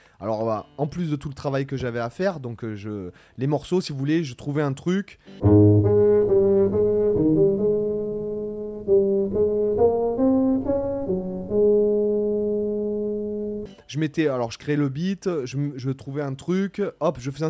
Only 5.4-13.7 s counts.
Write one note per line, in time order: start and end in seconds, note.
5.42 5.83 G#2
5.83 6.26 G#3
6.27 6.71 G3
6.71 7.15 G#3
7.15 7.35 D#3
7.35 7.57 G3
7.57 8.86 G#3
8.86 9.30 G3
9.33 9.77 G#3
9.77 10.17 A#3
10.17 10.60 C4
10.65 11.06 C#4
11.06 11.49 F#3
11.49 13.66 G#3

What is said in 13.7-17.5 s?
je mettais, alors je créais le beat, je, trouvais un truc, hop, je faisais un